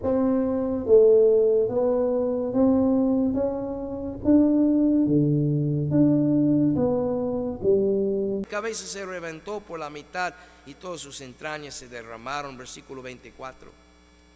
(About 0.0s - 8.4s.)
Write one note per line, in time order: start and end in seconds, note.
0.02 0.86 C4
0.86 1.68 A3
1.68 2.53 B3
2.53 3.34 C4
3.34 4.18 C#4
4.24 5.06 D4
5.06 5.90 D3
5.90 6.75 D4
6.75 7.60 B3
7.62 8.44 G3